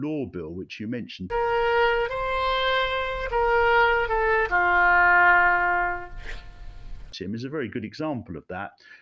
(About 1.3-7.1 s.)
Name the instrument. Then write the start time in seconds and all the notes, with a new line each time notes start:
oboe
1.30 A#4
2.09 C5
3.31 A#4
4.08 A4
4.49 F4